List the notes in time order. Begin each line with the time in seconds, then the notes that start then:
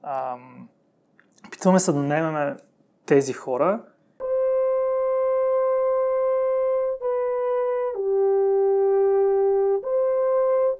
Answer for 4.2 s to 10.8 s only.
4.20 C5
7.00 B4
7.94 G4
9.82 C5